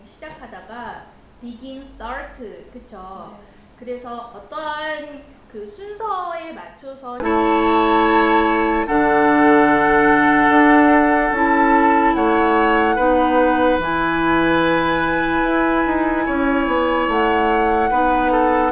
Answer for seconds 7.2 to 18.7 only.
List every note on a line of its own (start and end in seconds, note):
7.20 8.84 A3
7.20 8.86 E4
7.20 8.86 C#5
7.20 8.86 A5
8.86 10.48 D3
8.86 11.33 D4
8.86 12.15 A4
8.86 11.33 F#5
10.48 11.30 D4
11.31 12.13 C#4
11.31 12.97 E4
11.31 12.14 A5
12.14 12.97 A3
12.14 12.95 C#5
12.14 13.78 F#5
12.95 13.78 B3
12.95 13.79 D#4
12.95 16.24 B4
13.78 15.42 E3
13.78 17.91 E4
13.78 17.10 G#5
15.42 15.83 E4
15.86 16.27 D#4
16.25 16.66 C#4
16.25 17.90 C#5
16.66 17.07 B3
17.07 17.90 A3
17.07 18.72 F#5
17.90 18.72 B3
17.90 18.72 D#4
17.90 18.31 B4
18.31 18.72 A4